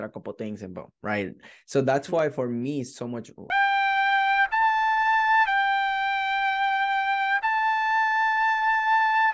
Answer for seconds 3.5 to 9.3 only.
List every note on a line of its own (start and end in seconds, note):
3.50 4.47 G5
4.51 5.46 A5
5.46 7.40 G5
7.42 9.33 A5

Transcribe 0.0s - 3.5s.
a couple things and boom right? So that's why for me it's so much